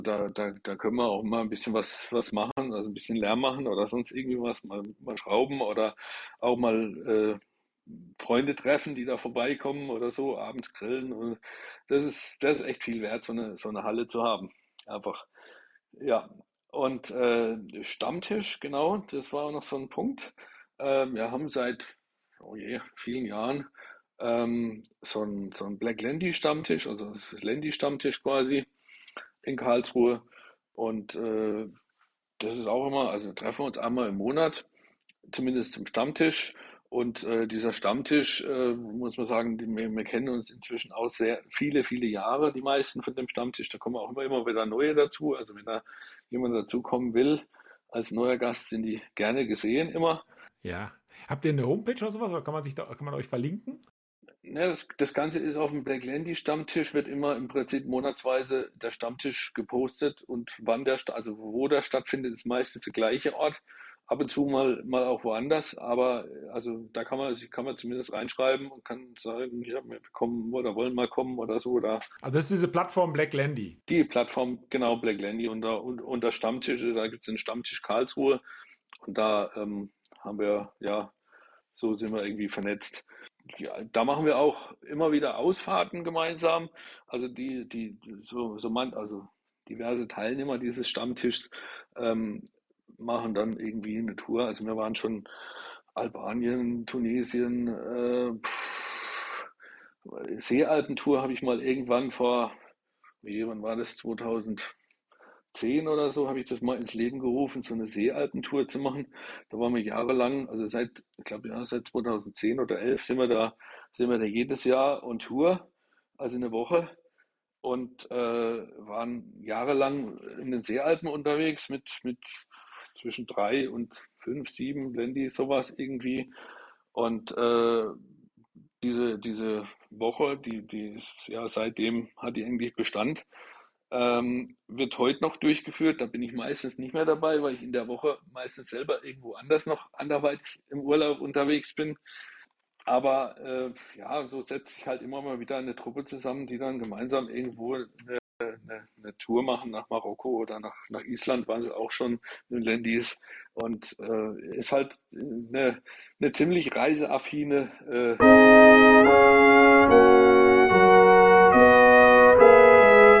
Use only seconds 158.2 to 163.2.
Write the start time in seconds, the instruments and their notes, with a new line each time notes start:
158.20 tuba C4, trombone D#4, horn G#4, trumpet D#5
159.04 tuba C#4, trombone C#4, trumpet F5
159.87 tuba A#3, horn F#4, trumpet F#5
160.68 tuba F#3, trombone F#4, horn A#4
161.51 tuba B3, horn B4, trumpet D#5
162.38 tuba A#3, trombone G#4, trumpet E5
162.79 tuba G#3